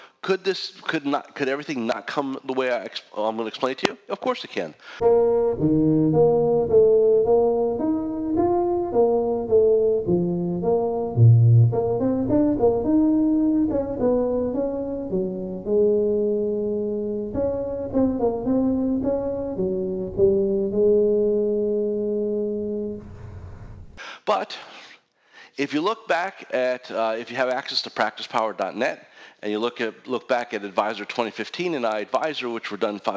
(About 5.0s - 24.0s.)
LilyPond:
\new Staff \with { instrumentName = "tuba" } { \time 4/4 \tempo 4 = 107 ais4 dis4 ais4 a4 | ais4 dis'4 f'4 ais4 | a4 f4 ais4 ais,4 | ais8 c'8 d'8 ais8 dis'4. cis'8 |
b4 cis'4 fis4 gis4~ | gis2 cis'4 c'8 ais8 | c'4 cis'4 fis4 g4 | gis1 | }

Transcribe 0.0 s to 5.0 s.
could this, could not, could everything not come the way I, i'm going to explain it to you? Of course it can.